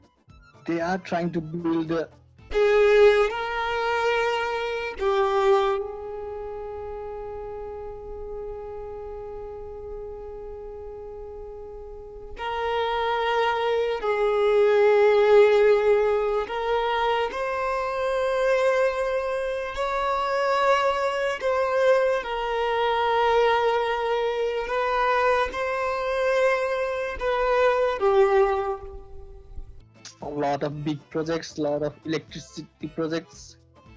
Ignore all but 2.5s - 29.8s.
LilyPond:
\new Staff \with { instrumentName = "violin" } { \time 4/4 \tempo 4 = 73 gis'4 ais'2 g'4 | gis'1~ | gis'1 | ais'2 gis'2~ |
gis'4 ais'4 c''2~ | c''4 cis''2 c''4 | ais'2. b'4 | c''2 b'4 g'4 | }